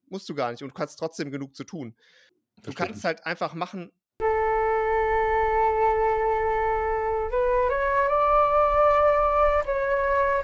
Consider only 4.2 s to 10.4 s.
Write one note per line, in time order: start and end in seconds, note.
4.20 7.31 A4
7.31 7.69 B4
7.69 8.08 C#5
8.08 9.64 D5
9.65 10.43 C#5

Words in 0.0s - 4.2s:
Musst du gar nicht und du kannst trotzdem genug zu tun. Du kannst halt einfach machen,